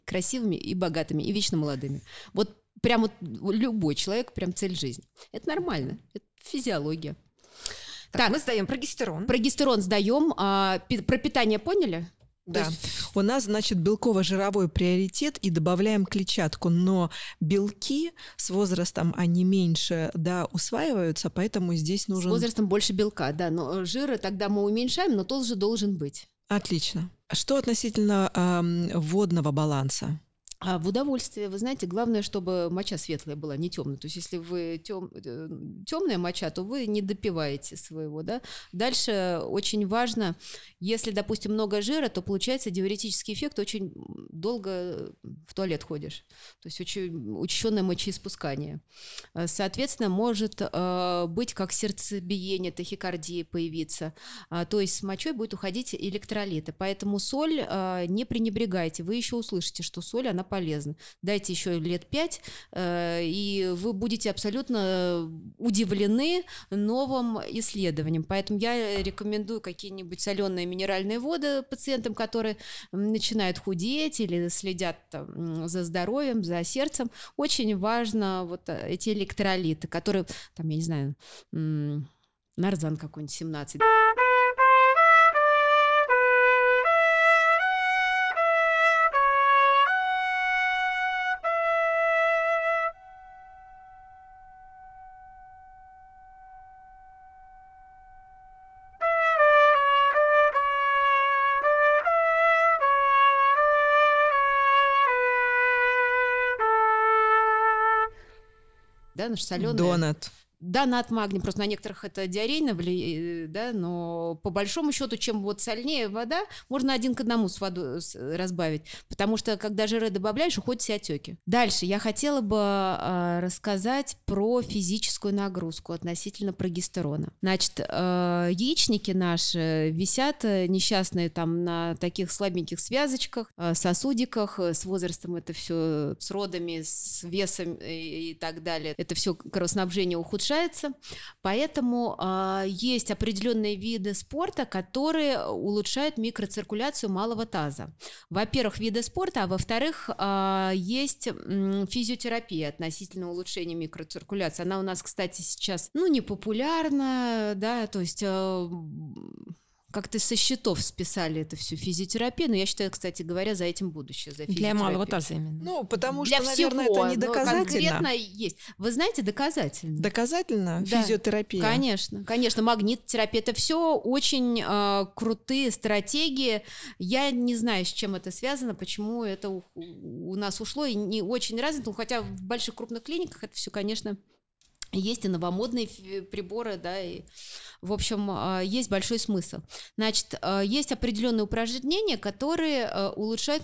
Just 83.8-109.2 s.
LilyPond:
\new Staff \with { instrumentName = "trumpet" } { \time 4/4 \tempo 4 = 79 a'8 b'8 c''8 e''8 d''4 b'4 | e''4 fis''4 e''4 cis''4 | fis''2 e''2 | fis''1~ |
fis''1 | e''8 d''8 cis''8 d''8 cis''4. d''8 | e''4 cis''4 d''4 cis''4 | b'2 a'2 | }